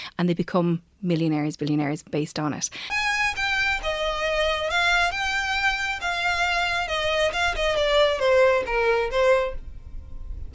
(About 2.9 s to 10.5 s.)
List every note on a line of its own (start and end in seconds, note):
2.90 3.34 G#5
3.36 3.80 G5
3.83 4.70 D#5
4.70 5.11 F5
5.11 5.99 G5
6.01 6.87 F5
6.87 7.31 D#5
7.33 7.55 F5
7.55 7.76 D#5
7.76 8.19 D5
8.19 8.63 C5
8.66 9.10 A#4
9.10 9.54 C5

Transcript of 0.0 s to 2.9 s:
and they become millionaires, billionaires based on it.